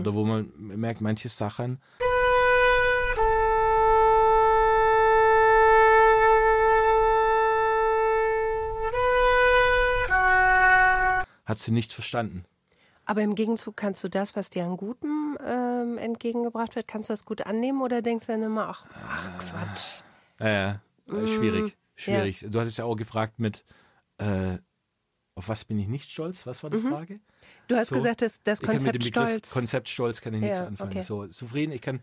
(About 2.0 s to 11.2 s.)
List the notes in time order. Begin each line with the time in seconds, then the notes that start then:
2.00 B4
3.16 A4
8.92 B4
10.08 F#4